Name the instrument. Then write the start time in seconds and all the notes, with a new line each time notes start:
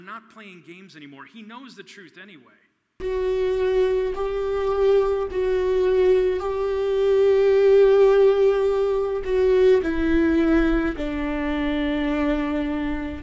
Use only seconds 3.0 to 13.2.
viola
3.00 F#4
4.14 G4
5.31 F#4
6.39 G4
9.24 F#4
9.82 E4
10.96 D4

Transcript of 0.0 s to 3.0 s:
not playing games anymore. He knows the truth anyway.